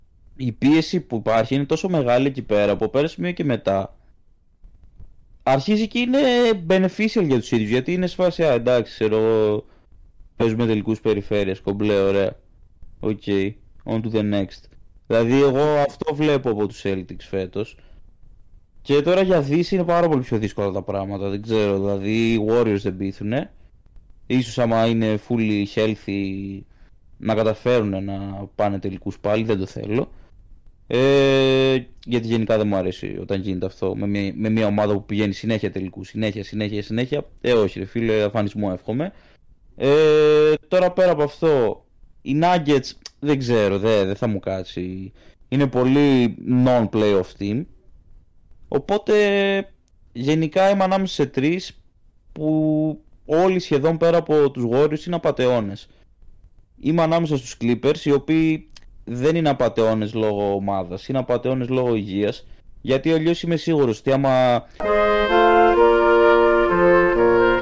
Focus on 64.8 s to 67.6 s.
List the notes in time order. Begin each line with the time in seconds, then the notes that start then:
64.80 G#3 G#4 C5 D#5
65.27 A3 F4 F5
65.74 A#3 A#4 D5
66.68 F3 A4 C5
67.12 A#2 A#4 C#5
67.38 C5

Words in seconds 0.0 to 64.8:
Η πίεση που υπάρχει είναι τόσο μεγάλη εκεί πέρα από πέρα σημείο και μετά. Αρχίζει και είναι beneficial για τους ίδιους γιατί είναι σε φάση, α, εντάξει, ξέρω εγώ, παίζουμε τελικούς περιφέρειας, κομπλέ, ωραία. Οκ, on to the next. Δηλαδή εγώ αυτό βλέπω από τους Celtics φέτος. Και τώρα για Δύση είναι πάρα πολύ πιο δύσκολα τα πράγματα, δεν ξέρω, δηλαδή οι Warriors δεν πείθουνε. Ίσως άμα είναι fully healthy να καταφέρουν να πάνε τελικούς πάλι, δεν το θέλω. Ε, γιατί γενικά δεν μου αρέσει όταν γίνεται αυτό με μια, με μια ομάδα που πηγαίνει συνέχεια τελικού, συνέχεια, συνέχεια, συνέχεια. Ε, όχι, ρε φίλε, αφανισμό εύχομαι. Ε, τώρα πέρα από αυτό, οι Nuggets δεν ξέρω, δεν, δεν θα μου κάτσει. Είναι πολύ non-playoff team. Οπότε γενικά είμαι ανάμεσα σε τρεις που όλοι σχεδόν πέρα από τους Warriors είναι απατεώνες. Είμαι ανάμεσα στους Clippers οι οποίοι δεν είναι απατεώνες λόγω ομάδας, είναι απατεώνες λόγω υγείας. Γιατί αλλιώς είμαι σίγουρος ότι άμα